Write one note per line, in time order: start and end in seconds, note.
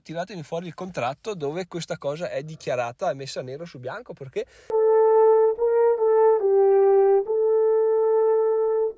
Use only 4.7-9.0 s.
4.70 5.55 A4
5.58 5.98 A#4
5.98 6.39 A4
6.39 7.24 G4
7.25 8.94 A4